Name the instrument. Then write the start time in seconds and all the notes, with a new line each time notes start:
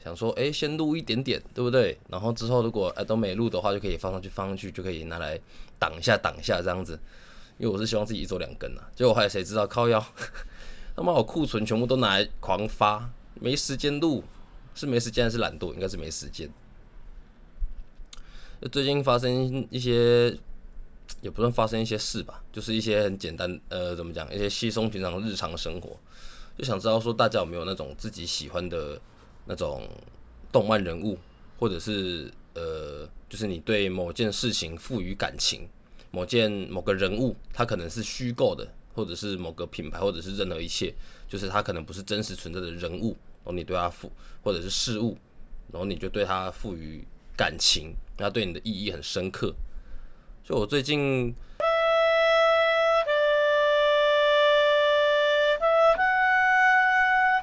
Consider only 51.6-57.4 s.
clarinet
51.60 E5
53.06 D5
55.60 E5
55.96 F#5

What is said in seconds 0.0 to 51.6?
想说，哎，先录一点点，对不对？然后之后如果哎都没录的话，就可以放上去，放上去就可以拿来挡一下，挡一下这样子。因为我是希望自己一周两更啊，结果后来谁知道靠腰，他妈我库存全部都拿来狂发，没时间录，是没时间还是懒惰？应该是没时间。最近发生一些，也不算发生一些事吧，就是一些很简单，呃，怎么讲？一些稀松平常的日常生活，就想知道说大家有没有那种自己喜欢的那种动漫人物，或者是呃，就是你对某件事情赋予感情，某件某个人物，他可能是虚构的，或者是某个品牌，或者是任何一切，就是他可能不是真实存在的人物，然后你对他赋，或者是事物，然后你就对他赋予。感情，它对你的意义很深刻。就我最近，